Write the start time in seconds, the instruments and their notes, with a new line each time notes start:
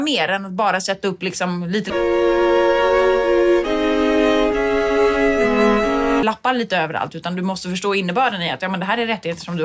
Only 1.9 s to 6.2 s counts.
1.90 cello A#3, viola F4, violin A#4 C#5
2.78 viola F#4
3.23 viola F4
3.62 cello C4, viola D#4, violin G#4 D#5
4.51 viola C#4, cello C#4, violin E5
5.37 cello G#3, viola B3
5.83 cello A#3, viola C#4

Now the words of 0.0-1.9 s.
mer än att bara sätta upp liksom lite